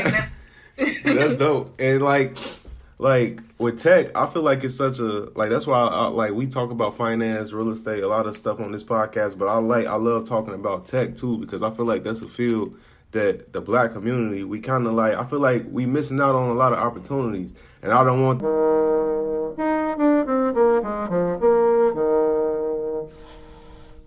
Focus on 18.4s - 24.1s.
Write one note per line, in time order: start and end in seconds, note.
18.40 19.52 D#3
19.57 19.97 D#4
19.97 20.25 D4
20.25 20.53 C4
20.54 20.82 A#3
20.82 21.09 G#3
21.09 21.37 F3
21.40 21.93 A#3
21.93 23.05 D#3